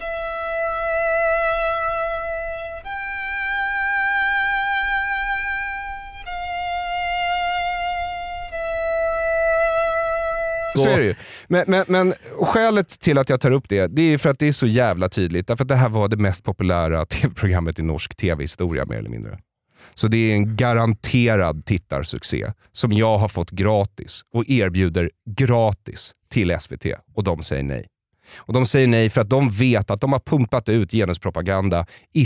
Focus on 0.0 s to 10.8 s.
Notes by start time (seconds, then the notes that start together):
0.00 E5
2.83 G5
6.25 F5
8.51 E5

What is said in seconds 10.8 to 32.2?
så är det ju. Men, men, men skälet till att jag tar upp det, det är för att det är så jävla tydligt. Därför att det här var det mest populära tv-programmet i norsk tv-historia mer eller mindre. Så det är en garanterad tittarsuccé som jag har fått gratis och erbjuder gratis till SVT och de säger nej. Och De säger nej för att de vet att de har pumpat ut genuspropaganda i